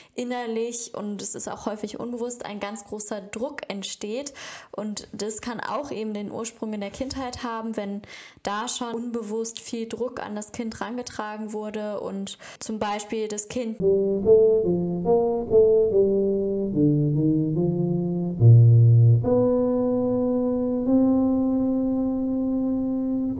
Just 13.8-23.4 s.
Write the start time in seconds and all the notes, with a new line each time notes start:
13.80 G3
14.24 A3
14.63 F3
15.05 A#3
15.50 A3
15.90 G3
16.73 D3
17.14 D#3
17.55 F3
18.39 A#2
19.24 B3
20.86 C4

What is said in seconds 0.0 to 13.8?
innerlich und es ist auch häufig unbewusst ein ganz großer Druck entsteht. Und das kann auch eben den Ursprung in der Kindheit haben, wenn da schon unbewusst viel Druck an das Kind rangetragen wurde und zum Beispiel das Kind